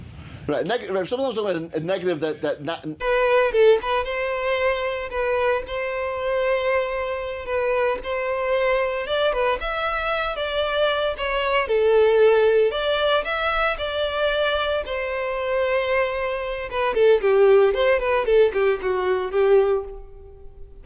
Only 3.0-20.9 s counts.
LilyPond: \new Staff \with { instrumentName = "violin" } { \time 4/4 \tempo 4 = 114 b'4 a'8 b'8 c''2 | b'4 c''2.~ | c''8 b'4 c''2 d''8 | b'8 e''4. d''4. cis''8~ |
cis''8 a'2 d''4 e''8~ | e''8 d''2 c''4.~ | c''2 b'8 a'8 g'4 | c''8 b'8 a'8 g'8 fis'4 g'4 | }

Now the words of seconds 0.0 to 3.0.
right. Neg- right Shlomo Zalman's talking about a, a negative that that not